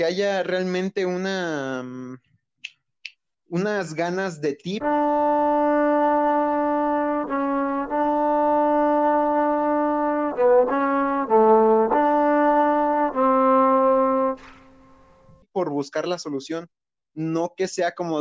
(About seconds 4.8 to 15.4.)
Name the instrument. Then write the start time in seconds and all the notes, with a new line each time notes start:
trombone
4.80 D4
7.27 C#4
7.88 D4
10.36 B3
10.69 C#4
11.28 A3
11.92 D4
13.13 C4